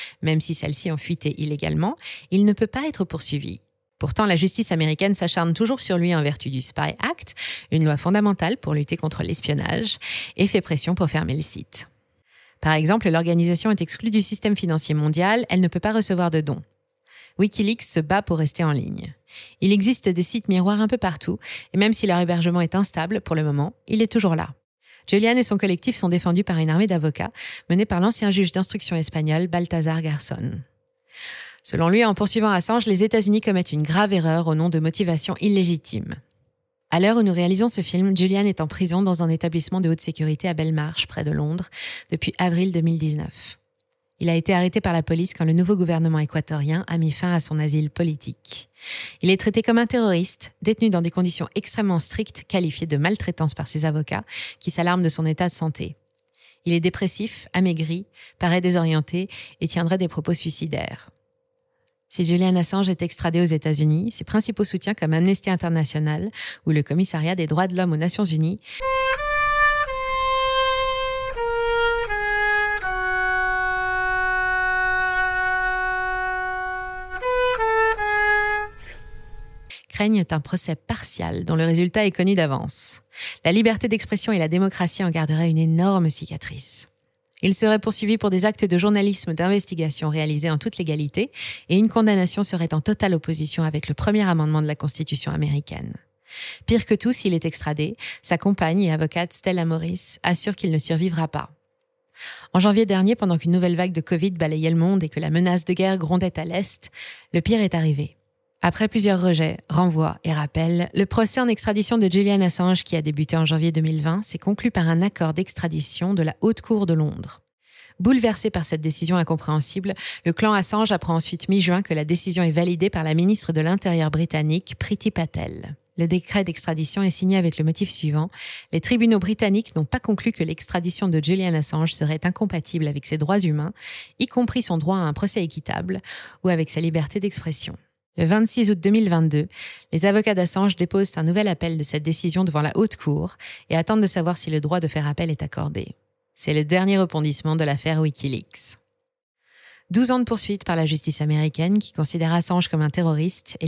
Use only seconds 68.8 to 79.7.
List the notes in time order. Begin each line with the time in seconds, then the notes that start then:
68.80 C5
69.16 D5
69.86 C5
71.36 A#4
72.07 G#4
72.81 F#4
77.21 B4
77.58 A4
77.97 G#4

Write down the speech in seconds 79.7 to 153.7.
craignent un procès partial dont le résultat est connu d'avance. La liberté d'expression et la démocratie en garderaient une énorme cicatrice. Il serait poursuivi pour des actes de journalisme d'investigation réalisés en toute légalité et une condamnation serait en totale opposition avec le premier amendement de la Constitution américaine. Pire que tout, s'il est extradé, sa compagne et avocate Stella Morris assure qu'il ne survivra pas. En janvier dernier, pendant qu'une nouvelle vague de Covid balayait le monde et que la menace de guerre grondait à l'Est, le pire est arrivé. Après plusieurs rejets, renvois et rappels, le procès en extradition de Julian Assange, qui a débuté en janvier 2020, s'est conclu par un accord d'extradition de la Haute Cour de Londres. Bouleversé par cette décision incompréhensible, le clan Assange apprend ensuite mi-juin que la décision est validée par la ministre de l'Intérieur britannique, Priti Patel. Le décret d'extradition est signé avec le motif suivant. Les tribunaux britanniques n'ont pas conclu que l'extradition de Julian Assange serait incompatible avec ses droits humains, y compris son droit à un procès équitable ou avec sa liberté d'expression. Le 26 août 2022, les avocats d'Assange déposent un nouvel appel de cette décision devant la Haute Cour et attendent de savoir si le droit de faire appel est accordé. C'est le dernier rebondissement de l'affaire Wikileaks. 12 ans de poursuite par la justice américaine qui considère Assange comme un terroriste et